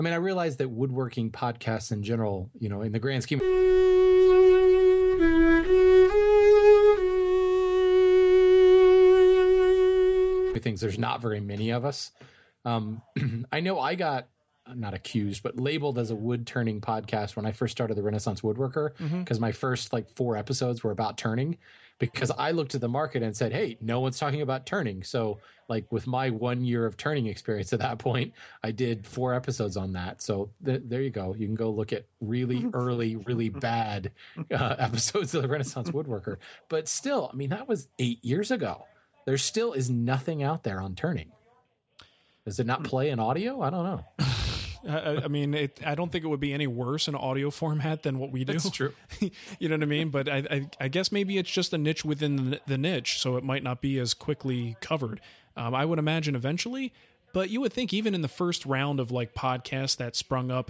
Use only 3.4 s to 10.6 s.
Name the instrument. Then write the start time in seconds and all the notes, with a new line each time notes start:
viola
3.40 F#4
5.19 E4
5.65 F#4
6.09 G#4
6.96 F#4